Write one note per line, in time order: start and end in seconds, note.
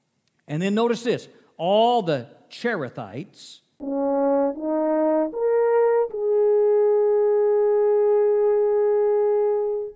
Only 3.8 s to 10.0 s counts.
3.80 4.54 C#4
4.54 5.31 D#4
5.32 6.09 A#4
6.10 9.94 G#4